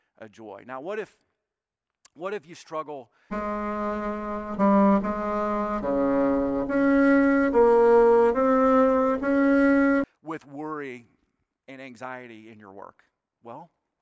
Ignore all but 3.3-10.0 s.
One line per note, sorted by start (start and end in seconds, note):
3.30 4.57 G#3
4.57 4.99 G3
5.02 5.81 G#3
5.81 6.65 C#3
6.67 7.52 C#4
7.52 8.33 A#3
8.33 9.18 C4
9.21 10.04 C#4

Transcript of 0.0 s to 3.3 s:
a joy. Now, what if, what if you struggle